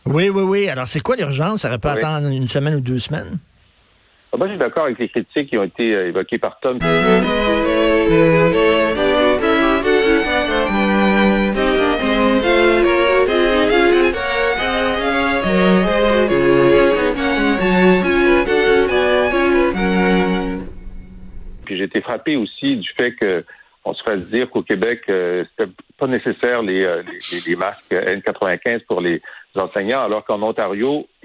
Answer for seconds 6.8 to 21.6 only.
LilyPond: <<
  \new Staff \with { instrumentName = "violin" } { \time 4/4 \tempo 4 = 139 e''4 dis''4 cis''4 b'4 | cis''4 d''4 e''4 fis''4~ | fis''4 g''2 dis''4~ | dis''4 f''4 cis''4 dis''4 |
f''8 fis''16 gis''16 fis''2 f''4 | dis''2 cis''2 | fis''4 a''4 gis''4 fis''4 | gis''2 fis''2 | }
  \new Staff \with { instrumentName = "violin" } { \time 4/4 gis'8 a'8 b'4. a'4 gis'8 | a'4 g'8 fis'8 e'4 a'4 | d''8 c''8 b'2 g'4 | c''2 ais'4 gis'4~ |
gis'4 cis''4 dis''4~ dis''16 cis''8.~ | cis''4 c''4 gis'2 | cis''2~ cis''8 b'8 a'4 | d''4 cis''8 b'8 ais'2 | }
  \new Staff \with { instrumentName = "viola" } { \time 4/4 b4. e'2~ e'8~ | e'4 d'4 a'8 g'8 fis'8 e'8 | d'2. dis'8 d'8 | c'4 f'4. fis'8 f'8 dis'8 |
f'4 ais'4 gis'2 | ais'4 gis'8 fis'8 f'4. dis'8 | cis'4 fis'4 f'4 fis'4~ | fis'4 f'4 cis'2 | }
  \new Staff \with { instrumentName = "cello" } { \time 4/4 e8 fis8 gis4 a4 e4 | a4 b4 cis'4 d'8 cis'8 | b8 a8 g2 c'8 ais8 | gis4 a4 ais4 c'4 |
cis'8 c'8 ais4 c'4 cis'4 | fis4 gis4 cis4 cis'8 b8 | ais8 gis8 fis4 cis'4 d'8 cis'8 | b4 cis'4 fis2 | }
>>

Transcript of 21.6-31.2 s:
puis j'ai été frappé aussi du fait que on se fasse dire qu'au Québec, euh, c'était pas nécessaire les, euh, les masques N95 pour les enseignants, alors qu'en Ontario,